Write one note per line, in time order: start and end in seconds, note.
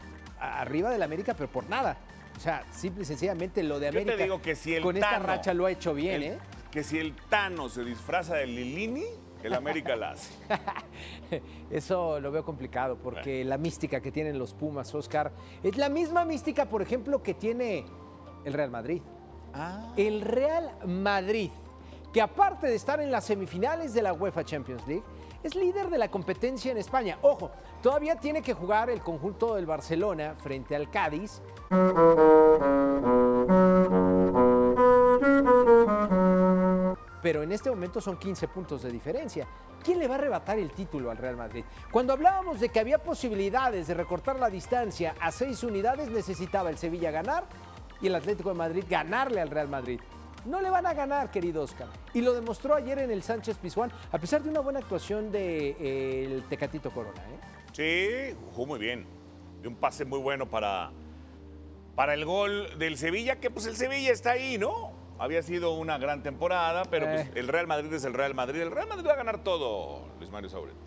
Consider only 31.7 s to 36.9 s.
31.70 31.92 F#3
31.94 32.15 E3
32.15 32.58 D#3
32.58 33.01 C#3
33.01 33.45 B2
33.47 33.88 F#3
33.88 34.32 F#2
34.33 34.75 B2
34.75 35.19 B3
35.20 35.42 C#4
35.44 35.64 B3
35.64 35.85 A#3
35.85 36.07 G#3
36.08 36.94 F#3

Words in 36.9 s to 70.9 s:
pero en este momento son 15 puntos de diferencia. ¿Quién le va a arrebatar el título al Real Madrid? Cuando hablábamos de que había posibilidades de recortar la distancia a seis unidades, necesitaba el Sevilla ganar y el Atlético de Madrid ganarle al Real Madrid. No le van a ganar, querido Oscar. Y lo demostró ayer en el Sánchez Pizjuán, a pesar de una buena actuación del de, eh, Tecatito Corona. ¿eh? Sí, jugó muy bien. Y un pase muy bueno para, para el gol del Sevilla, que pues el Sevilla está ahí, ¿no? Había sido una gran temporada, pero pues, Eh. el Real Madrid es el Real Madrid. El Real Madrid va a ganar todo, Luis Mario Sauret.